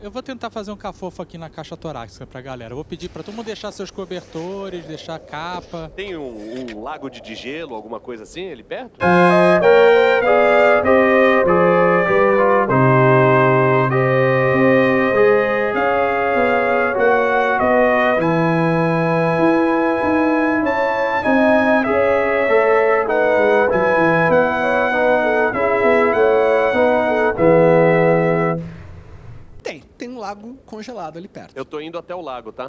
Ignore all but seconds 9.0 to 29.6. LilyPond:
<<
  \new Staff \with { instrumentName = "trumpet" } { \time 4/4 \tempo 4 = 98 gis''4 g''4 f''4 dis''4 | d''2 c''2 | dis''2. f''4~ | f''4 fis''4 dis''4 gis''4~ |
gis''2. a''4 | gis''4 e''2 fis''4 | gis''4 fis''2 e''4 | fis''2 e''2 | }
  \new Staff \with { instrumentName = "horn" } { \time 4/4 f''8 dis''8 cis''8 c''8 d''4 c''4~ | c''4 b'4 g'2 | c''2. cis''4~ | cis''2 b'2~ |
b'2. cis''4 | dis''4 cis''2 b'4~ | b'4. cis''8 b'8 a'8 gis'4 | cis''4 b'8 a'8 gis'2 | }
  \new Staff \with { instrumentName = "trombone" } { \time 4/4 c''4 ais'4 gis'4 g'4 | gis'4 g'8 f'8 dis'2 | g'2 gis'2~ | gis'4 fis'2 e'4~ |
e'1 | dis'4 gis'4 a'4 dis'4 | e'2 dis'4 e'4~ | e'4 dis'4 b2 | }
  \new Staff \with { instrumentName = "tuba" } { \time 4/4 f4 ais4 b4 c'4 | f4 g4 c2~ | c4 c'4 gis4 cis'4 | b4 ais4 b4 e4~ |
e4 e'4 dis'4 cis'4 | c'4 cis'4 a4. gis8 | fis8 e8 b2 cis'8 b8 | a4 b4 e2 | }
>>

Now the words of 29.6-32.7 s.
Tem, tem um lago congelado ali perto. Eu tô indo até o lago, tá?